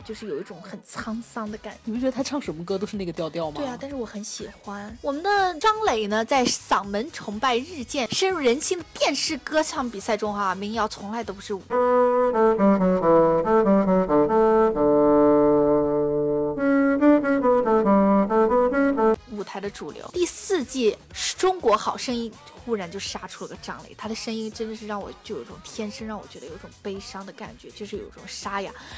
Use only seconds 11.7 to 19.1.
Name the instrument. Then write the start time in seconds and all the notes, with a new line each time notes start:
bassoon
11.70 B3
12.33 A3
12.58 G3
12.79 F#3
13.00 E3
13.44 A3
13.64 G3
13.85 F#3
14.07 D3
14.27 A3
14.74 D3
16.55 C#4
16.99 D4
17.22 C#4
17.41 B3
17.64 A3
17.83 G3
18.28 A3
18.48 B3
18.70 C#4
18.96 A3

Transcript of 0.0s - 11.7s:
就是有一种很沧桑的感觉。你不觉得他唱什么歌都是那个调调吗？对啊，但是我很喜欢我们的张磊呢，在嗓门崇拜日渐深入人心的电视歌唱比赛中哈、民谣从来都不是